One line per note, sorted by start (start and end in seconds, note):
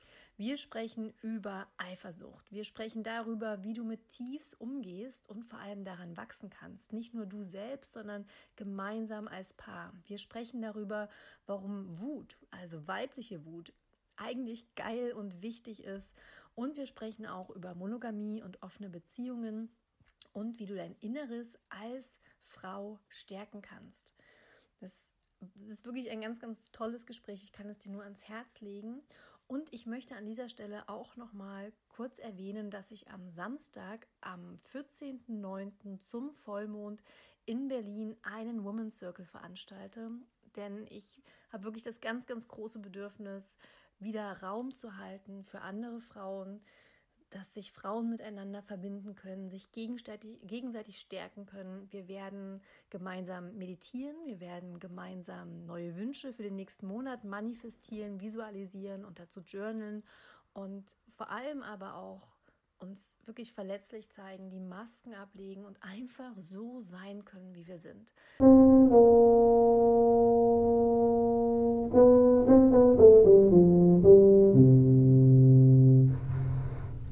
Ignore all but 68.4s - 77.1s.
68.40 68.90 C4
68.90 71.90 A#3
71.93 72.46 B3
72.47 72.71 C4
72.71 72.97 B3
72.98 73.24 A3
73.25 73.51 G3
73.51 74.03 F3
74.03 74.53 G3
74.53 76.10 C3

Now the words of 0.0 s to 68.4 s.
Wir sprechen über Eifersucht. Wir sprechen darüber, wie du mit Tiefs umgehst und vor allem daran wachsen kannst. Nicht nur du selbst, sondern gemeinsam als Paar. Wir sprechen darüber, warum Wut, also weibliche Wut, eigentlich geil und wichtig ist. Und wir sprechen auch über Monogamie und offene Beziehungen und wie du dein Inneres als Frau stärken kannst. Das ist wirklich ein ganz, ganz tolles Gespräch. Ich kann es dir nur ans Herz legen. Und ich möchte an dieser Stelle auch noch mal kurz erwähnen, dass ich am Samstag, am 14.09. zum Vollmond in Berlin einen Women's Circle veranstalte. Denn ich habe wirklich das ganz, ganz große Bedürfnis, wieder Raum zu halten für andere Frauen, dass sich Frauen miteinander verbinden können, sich gegenseitig, gegenseitig stärken können. Wir werden gemeinsam meditieren, wir werden gemeinsam neue Wünsche für den nächsten Monat manifestieren, visualisieren und dazu journalen und vor allem aber auch uns wirklich verletzlich zeigen, die Masken ablegen und einfach so sein können, wie wir sind.